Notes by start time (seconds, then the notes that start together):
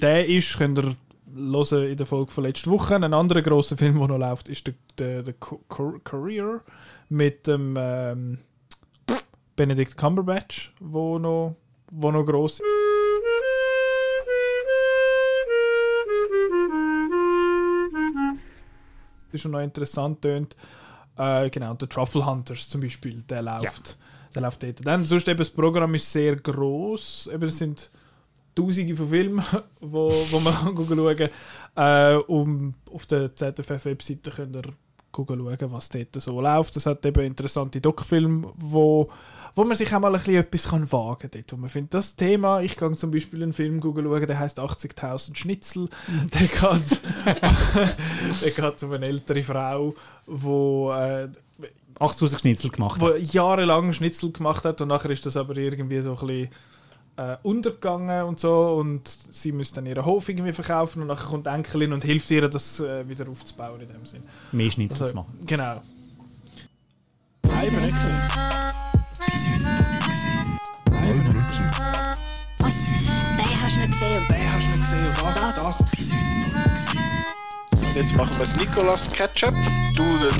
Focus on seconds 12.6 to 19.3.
12.60 G#4
13.21 A#4
13.40 C5
14.25 B4
14.64 C5
15.46 A#4
16.06 G#4
16.29 G4
16.49 F4
16.67 D#4
17.08 F4
17.90 D#4
18.11 C#4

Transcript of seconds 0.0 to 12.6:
der ist, könnt ihr hören in der Folge von letzter Woche. Ein anderer grosser Film, der noch läuft, ist der, der, der Career mit dem ähm, Benedict Cumberbatch, wo noch, wo noch gross